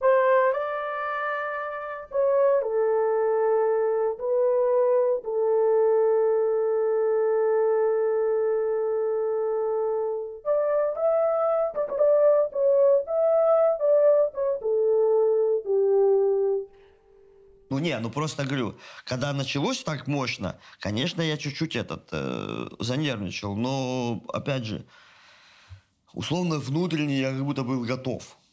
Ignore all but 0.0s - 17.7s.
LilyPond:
\new Staff \with { instrumentName = "horn" } { \time 4/4 \tempo 4 = 115 c''4 d''2. | cis''4 a'2. | b'2 a'2~ | a'1~ |
a'1 | d''4 e''4. d''16 cis''16 d''4 | cis''4 e''4. d''4 cis''8 | a'2 g'2 | }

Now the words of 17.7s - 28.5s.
Ну не, ну просто говорю, когда началось так мощно, конечно, я чуть-чуть этот э, занервничал, но опять же, условно внутренне я как будто был готов.